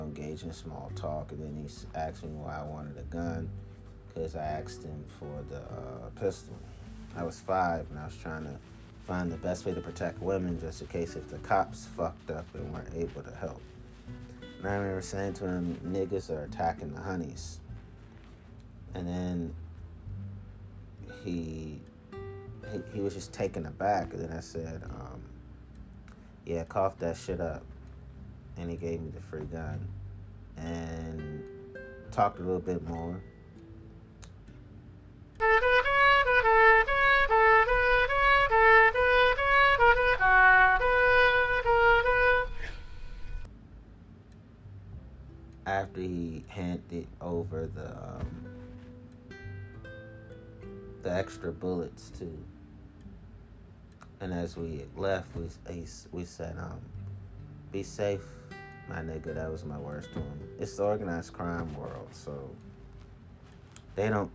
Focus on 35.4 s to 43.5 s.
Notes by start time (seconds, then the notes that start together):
35.40 A4
35.61 B4
35.84 C#5
36.25 B4
36.43 A4
36.87 C#5
37.29 A4
37.66 B4
38.08 C#5
38.49 A4
38.94 B4
39.37 C#5
39.78 A#4
39.95 B4
40.19 F#4
40.80 B4
41.64 A#4
42.03 B4